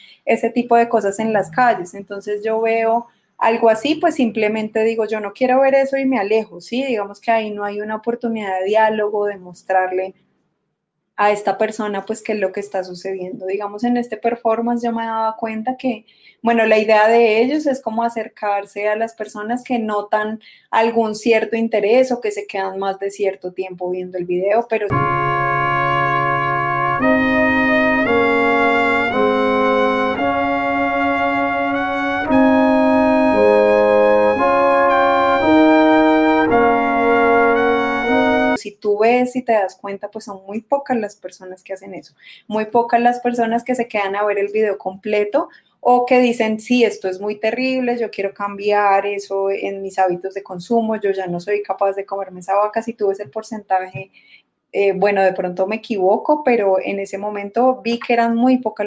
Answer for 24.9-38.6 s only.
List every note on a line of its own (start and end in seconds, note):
24.90 26.99 C#3
24.90 27.01 F4
24.90 33.33 G#4
24.90 27.00 C#5
26.99 28.04 C4
26.99 28.04 D#4
26.99 28.06 D#5
28.04 29.10 A#3
28.04 29.10 C#4
28.04 29.11 F5
29.11 30.16 G#3
29.11 30.17 C4
29.11 30.16 F#5
30.16 32.27 C#4
30.16 32.24 C#4
30.16 31.73 F5
31.73 32.26 F#5
32.24 33.31 C4
32.24 34.35 D#4
32.31 34.89 G#5
33.31 34.35 G#3
33.31 34.39 C5
34.35 35.40 C#4
34.35 35.40 F4
34.35 35.44 C#5
34.89 36.47 G5
35.40 36.45 D#4
35.40 36.47 D#4
35.40 38.56 A#4
36.49 38.07 A#3
36.49 38.06 C#4
36.49 37.55 F5
37.55 38.56 F#5
38.07 38.56 C4
38.07 38.56 D#4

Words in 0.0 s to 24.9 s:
ese tipo de cosas en las calles, entonces yo veo algo así, pues simplemente digo, yo no quiero ver eso y me alejo, ¿sí? Digamos que ahí no hay una oportunidad de diálogo, de mostrarle a esta persona, pues, qué es lo que está sucediendo. Digamos, en este performance yo me daba cuenta que, bueno, la idea de ellos es como acercarse a las personas que notan algún cierto interés o que se quedan más de cierto tiempo viendo el video, pero